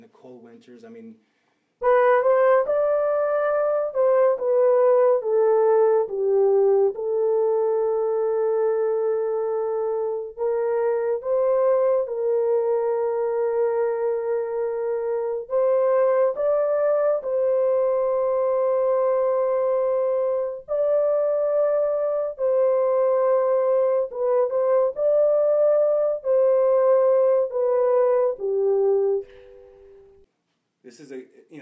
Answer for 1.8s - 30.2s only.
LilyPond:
\new Staff \with { instrumentName = "horn" } { \time 4/4 \tempo 4 = 70 b'8 c''8 d''4. c''8 b'4 | a'4 g'4 a'2~ | a'2 ais'4 c''4 | ais'1 |
c''4 d''4 c''2~ | c''2 d''2 | c''2 b'8 c''8 d''4~ | d''8 c''4. b'4 g'4 | }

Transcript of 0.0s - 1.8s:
the cold winters, I mean,